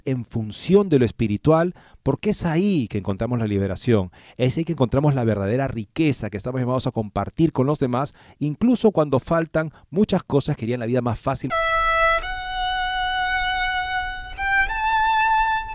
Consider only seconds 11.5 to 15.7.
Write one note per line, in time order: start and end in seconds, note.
11.50 12.21 E5
12.22 14.34 F#5
14.37 14.69 G5
14.69 15.74 A5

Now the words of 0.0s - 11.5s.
en función de lo espiritual, porque es ahí que encontramos la liberación, es ahí que encontramos la verdadera riqueza que estamos llamados a compartir con los demás, incluso cuando faltan muchas cosas que harían la vida más fácil